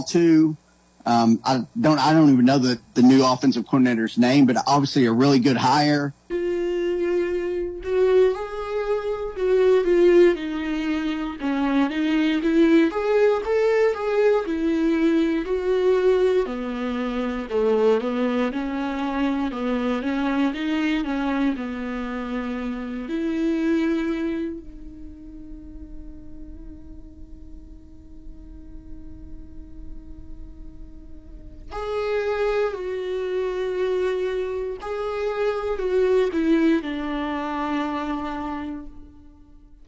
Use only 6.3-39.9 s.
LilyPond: \new Staff \with { instrumentName = "viola" } { \time 4/4 \tempo 4 = 59 f'4. fis'8 gis'4 fis'8 f'8 | dis'4 cis'8 dis'8 e'8 gis'8 a'8 gis'8 | e'4 fis'4 b4 a8 b8 | cis'4 b8 cis'8 dis'8 cis'8 b4~ |
b8 e'4. dis'2~ | dis'1~ | dis'4 gis'4 fis'2 | gis'4 fis'8 e'8 d'2 | }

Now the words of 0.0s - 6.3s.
to. Um, I don't I don't even know the, the new offensive coordinator's name, but obviously a really good hire.